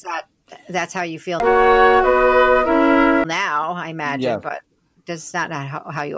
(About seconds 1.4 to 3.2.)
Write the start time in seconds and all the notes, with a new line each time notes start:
1.40 A#3 F#4 C#5 F#5
2.03 B3 B4 D#5
2.63 C#4 E4 A#4 E5